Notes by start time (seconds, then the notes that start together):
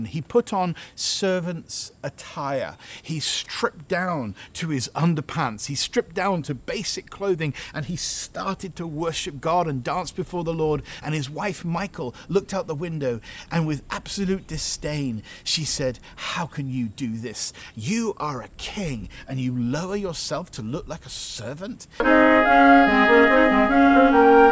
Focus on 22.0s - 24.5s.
22.00 C4 D#4 G#4
22.07 D#5
22.44 C#4 F5
22.86 G#3 C4 D#5
23.07 A#3 C#4
23.29 C4 D#4
23.47 G#3 C4
23.68 C#4 F5
23.94 C4
24.11 A#3 A#4 G5